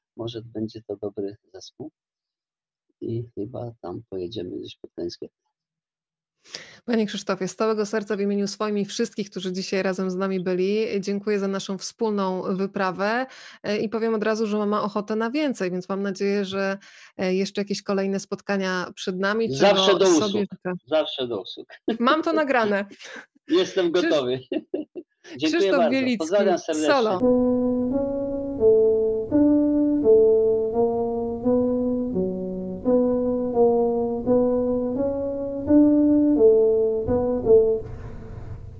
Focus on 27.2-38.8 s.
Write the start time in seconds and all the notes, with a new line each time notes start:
27.20 B3
27.90 C#4
28.58 A3
29.31 D4
30.03 A3
30.73 A#3
31.43 B3
32.13 F#3
32.85 B3
33.53 A#3
34.26 B3
34.95 C#4
35.66 D4
36.36 A3
37.07 B3
37.44 A3